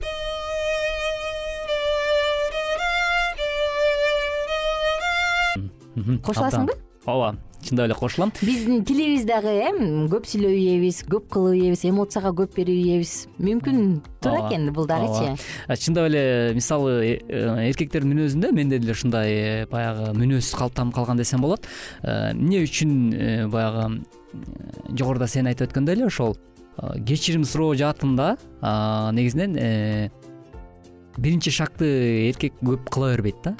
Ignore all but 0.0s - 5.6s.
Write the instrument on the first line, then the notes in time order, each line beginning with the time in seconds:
violin
0.02 D#5
1.67 D5
2.51 D#5
2.78 F5
3.37 D5
4.47 D#5
5.00 F5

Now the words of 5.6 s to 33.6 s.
Кошуласыңбы ооба чындап эле кошулам. Биздин тилибиз дагы э көп сүйлөп ийебиз көп кылып ийебиз эмоцияга көп берип ийебиз мүмкүн туура экен бул дагычы чындап эле мисалы э, эркектердин мүнөзүндө менде деле ушундай э, баягы мүнөз калыптанып калган десем болот. Э, эмне үчүн баягы жогоруда сен айтып өткөндөй эле ошол кечирим суроо жаатында негизинен биринчи шагты эркек көп кыла бербейт да.